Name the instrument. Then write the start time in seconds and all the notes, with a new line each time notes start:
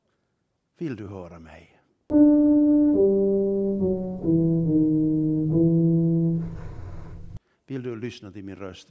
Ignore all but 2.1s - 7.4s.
tuba
2.10 D4
2.93 G3
3.79 F#3
4.24 E3
4.64 D#3
5.51 E3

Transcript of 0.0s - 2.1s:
Vill du höra mig?